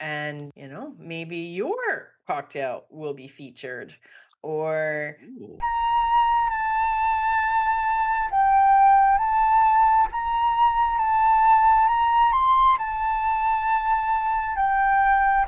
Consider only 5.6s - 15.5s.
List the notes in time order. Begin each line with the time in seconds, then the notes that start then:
5.60 A#5
6.50 A5
8.30 G5
9.18 A5
10.11 A#5
10.98 A5
11.87 A#5
12.32 C6
12.78 A5
14.56 G5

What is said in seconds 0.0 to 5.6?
And, you know, maybe your cocktail will be featured or Ooh.